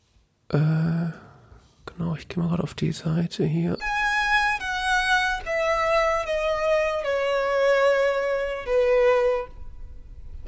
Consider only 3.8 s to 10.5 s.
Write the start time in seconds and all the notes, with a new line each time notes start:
3.80 G#5
4.59 F#5
5.45 E5
6.25 D#5
7.04 C#5
8.65 B4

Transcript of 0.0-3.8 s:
Äh, genau, ich gehe mal gerade auf die Seite hier.